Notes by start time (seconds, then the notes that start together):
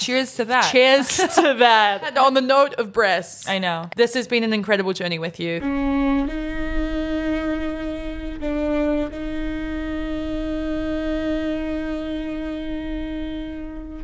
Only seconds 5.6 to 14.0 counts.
5.60 C#4
6.27 D#4
8.39 D4
9.11 D#4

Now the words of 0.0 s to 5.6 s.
Cheers to that. Cheers to that. And on the note of breasts, I know. this has been an incredible journey with you.